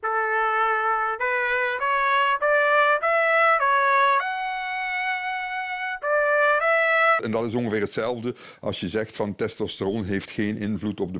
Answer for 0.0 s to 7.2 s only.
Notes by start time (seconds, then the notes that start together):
0.02 A4
1.19 B4
1.79 C#5
2.40 D5
3.01 E5
3.59 C#5
4.19 F#5
6.02 D5
6.60 E5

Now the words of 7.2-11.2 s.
En dat is ongeveer hetzelfde als je zegt van testosteron heeft geen invloed op de